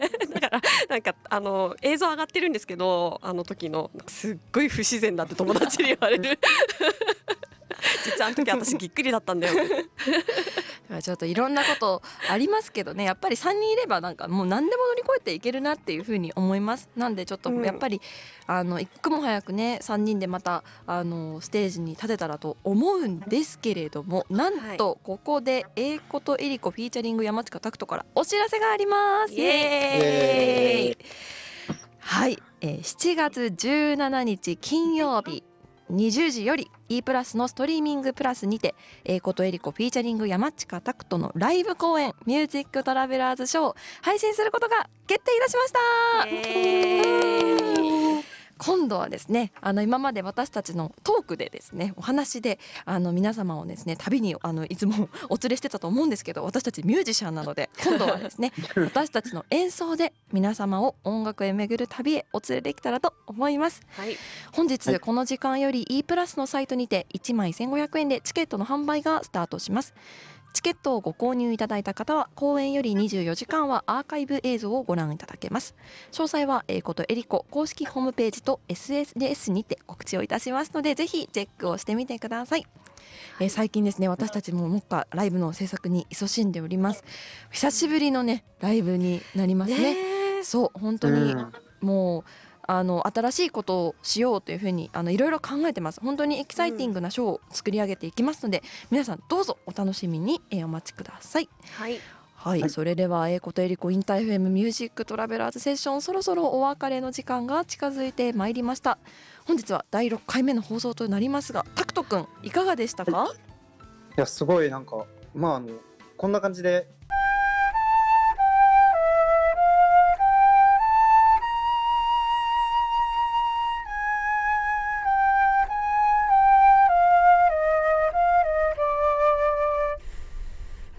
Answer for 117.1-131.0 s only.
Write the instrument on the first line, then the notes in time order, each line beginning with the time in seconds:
flute
117.10 G5
117.72 A5
118.37 G5
118.93 E5
119.54 F5
120.18 G5
120.78 A5
121.40 A#5
123.85 G#5
125.04 G5
125.68 G#5
126.29 G5
126.88 F5
127.49 D#5
128.12 F5
128.43 D#5
128.76 D5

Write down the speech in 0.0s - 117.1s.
だからなんかあの映像上がってるんですけどあの時のすっごい不自然だって友達に言われる。実はあの時私ぎっくりだったんだよちょっといろんなことありますけどね。やっぱり3人いればなんかもう何でも乗り越えていけるなっていうふうに思います。なんでちょっとうん。やっぱり、あの一刻も早くね3人でまたあのステージに立てたらと思うんですけれどもなんとここで英子とエリコフィーチャリング山近拓人からお知らせがあります。イエーイ。はい、えー7月17日金曜日 20時より E プラスのストリーミングプラスにて 英子とエリコフィーチャリング山近拓人のライブ公演ミュージックトラベラーズショー配信することが決定いたしました。今度はですねあの今まで私たちのトークでですねお話であの皆様をですね旅にあのいつも お連れしてたと思うんですけど私たちミュージシャンなので今度はですね 私たちの演奏で皆様を音楽へ巡る旅へお連れできたらと思います。はい。本日、はい。この時間より E プラスのサイトにて1枚1500円でチケットの販売がスタートします チケットをご購入いただいた方は公演より24時間はアーカイブ映像をご覧いただけます。詳細は英子とエリコ公式ホームページと SNS にて告知をいたしますのでぜひチェックをしてみてください、えー最近ですね私たちももっかライブの制作に勤しんでおります。久しぶりのねライブになりますね。ねそう本当にうん。もうあの新しいことをしようというふうにあのいろいろ考えてます。本当にエキサイティングなショーを作り上げていきますので、皆さんどうぞお楽しみに、えーお待ちください。はい。はい、はい。それでは英子とエリコインター FM ミュージックトラベラーズセッションそろそろお別れの時間が近づいてまいりました。本日は第6回目の放送となりますがタクトくんいかがでしたか？い。や、すごいなんか、まああの、こんな感じで、